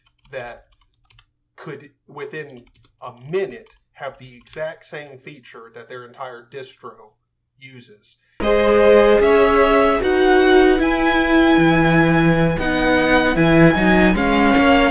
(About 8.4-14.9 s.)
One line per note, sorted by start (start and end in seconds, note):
8.40 9.19 G#3
8.40 10.00 G#4
8.40 9.22 C5
8.40 9.20 D#5
9.20 9.99 C#4
9.20 10.00 C#5
9.20 10.01 E5
10.00 10.79 D#4
10.00 10.77 F#4
10.00 14.54 B4
10.00 10.81 F#5
10.77 12.55 E4
10.77 11.57 E4
10.77 12.58 G#5
11.57 12.56 E3
12.58 13.35 B3
12.58 13.35 D#4
12.58 13.36 F#5
13.35 13.74 E3
13.35 13.74 E4
13.35 14.15 G#5
13.74 14.14 F#3
13.74 14.14 D#4
14.14 14.53 G#3
14.14 14.91 C#4
14.14 14.91 F5
14.54 14.91 A#3
14.54 14.91 C#5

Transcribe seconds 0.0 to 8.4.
that could within a minute have the exact same feature that their entire distro uses